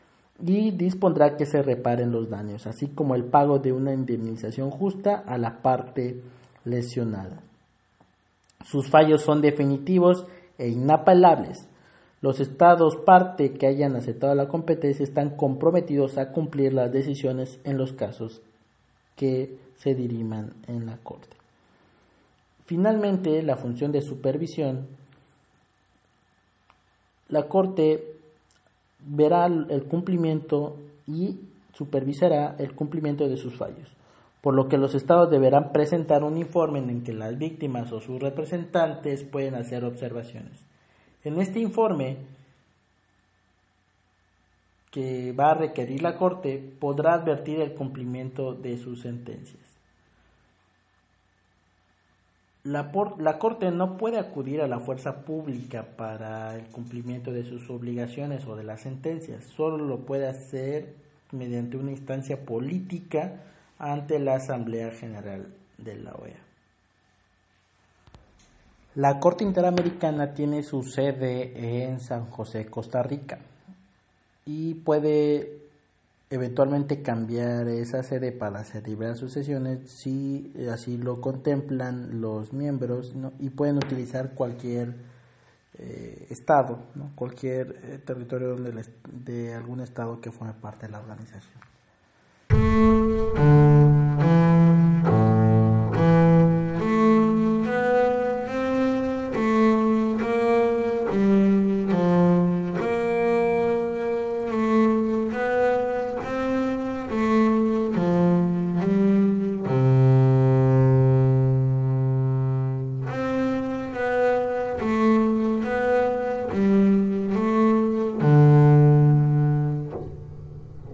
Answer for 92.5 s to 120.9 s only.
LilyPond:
\new Staff \with { instrumentName = "double bass" } { \time 4/4 \tempo 4 = 70 a4 d4 e4 a,4 | e4 a4 b4 c'4 | a4 ais4 g4 f4 | ais2 a4 b4 |
c'4 a4 f4 g4 | c1 | c'4 b4 a4 b4 | g4 a4 d2 | }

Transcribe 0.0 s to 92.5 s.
y dispondrá que se reparen los daños, así como el pago de una indemnización justa a la parte lesionada. Sus fallos son definitivos e inapelables. Los estados parte que hayan aceptado la competencia están comprometidos a cumplir las decisiones en los casos que se diriman en la Corte. Finalmente, la función de supervisión, la Corte verá el cumplimiento y supervisará el cumplimiento de sus fallos, por lo que los estados deberán presentar un informe en el que las víctimas o sus representantes pueden hacer observaciones. En este informe que va a requerir la Corte podrá advertir el cumplimiento de sus sentencias. La, Corte no puede acudir a la fuerza pública para el cumplimiento de sus obligaciones o de las sentencias, solo lo puede hacer mediante una instancia política ante la Asamblea General de la OEA. La Corte Interamericana tiene su sede en San José, Costa Rica, y puede eventualmente cambiar esa sede para celebrar sus sesiones si así lo contemplan los miembros y pueden utilizar cualquier eh, estado, cualquier eh, territorio de algún estado que forme parte de la organización.